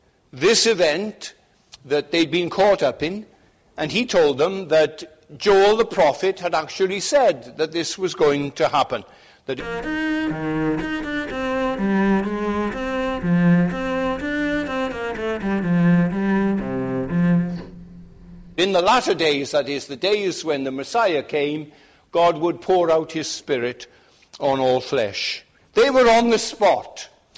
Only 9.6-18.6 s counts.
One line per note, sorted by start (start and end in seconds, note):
9.60 9.83 A#3
9.83 10.30 D#4
10.30 10.78 D#3
10.81 11.03 D#4
11.03 11.28 D4
11.30 11.78 C4
11.78 12.24 G3
12.24 12.72 G#3
12.72 13.21 C4
13.22 13.70 F3
13.71 14.19 C4
14.20 14.67 D4
14.67 14.91 C4
14.91 15.15 A#3
15.16 15.40 A3
15.41 15.62 G3
15.62 16.11 F3
16.11 16.59 G3
16.60 17.08 C3
17.09 17.57 F3